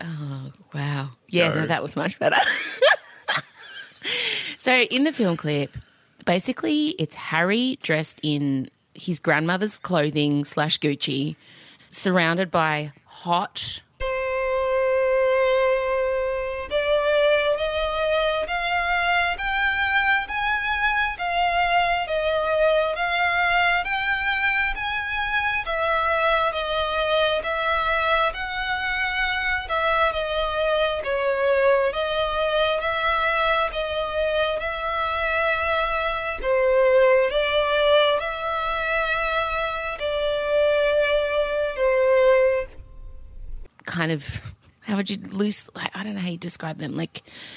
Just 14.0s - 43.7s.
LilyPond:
\new Staff \with { instrumentName = "violin" } { \time 4/4 \tempo 4 = 67 c''2. d''4 | dis''4 f''4 g''4 gis''4 | f''4 dis''4 f''4 g''4 | gis''4 e''4 dis''4 e''4 |
fis''4. e''8 dis''4 cis''4 | dis''4 e''4 dis''4 e''4~ | e''4 c''4 d''4 e''4~ | e''4 d''2 c''4 | }